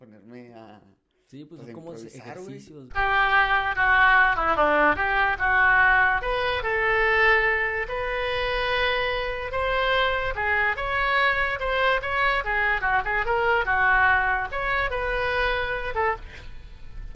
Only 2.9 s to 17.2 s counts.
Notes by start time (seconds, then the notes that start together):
2.94 G4
3.75 F#4
4.36 E4
4.56 D4
4.95 G4
5.38 F#4
6.21 B4
6.62 A4
7.88 B4
9.51 C5
10.35 G#4
10.76 C#5
11.59 C5
12.02 C#5
12.44 G#4
12.81 F#4
13.04 G#4
13.25 A#4
13.65 F#4
14.51 C#5
14.90 B4
15.95 A4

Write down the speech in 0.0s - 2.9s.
ponerme a, Sí, pues pues, son como ejercicios,